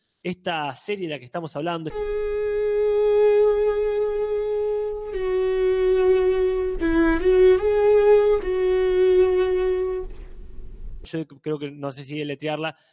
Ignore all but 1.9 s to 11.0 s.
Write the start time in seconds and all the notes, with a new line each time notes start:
1.90 G#4
5.13 F#4
6.80 E4
7.20 F#4
7.58 G#4
8.42 F#4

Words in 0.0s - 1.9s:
esta serie de la que estamos hablando.